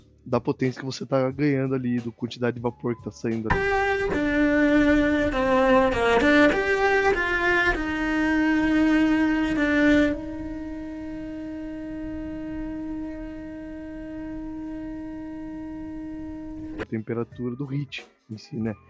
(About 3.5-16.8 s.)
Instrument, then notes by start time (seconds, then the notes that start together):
cello
3.50 G4
4.13 D4
5.32 C4
5.92 A#3
6.20 D4
6.52 G4
7.14 F4
7.75 D#4
9.56 D4
10.12 D#4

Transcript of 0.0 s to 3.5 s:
da potência que você tá ganhando ali, do quantidade de vapor que tá saindo, da